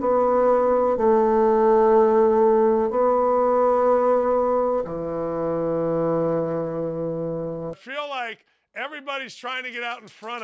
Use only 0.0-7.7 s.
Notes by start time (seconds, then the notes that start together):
0.00 B3
0.97 A3
2.90 B3
4.84 E3